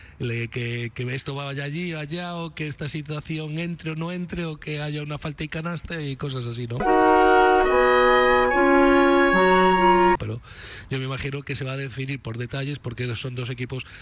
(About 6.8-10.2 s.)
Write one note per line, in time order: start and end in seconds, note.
6.80 7.68 D#4
6.80 8.50 F#4
6.80 7.64 A#4
6.80 7.63 F#5
7.64 8.53 B3
7.64 8.47 D#5
7.64 9.35 G#5
8.49 9.32 C#4
8.49 9.34 F4
8.49 10.15 C#5
9.32 10.15 F#3
9.32 9.75 F#4
9.32 10.15 A#5
9.76 10.15 F4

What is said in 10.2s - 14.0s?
Pero yo me imagino que se va a definir por detalles, porque son dos equipos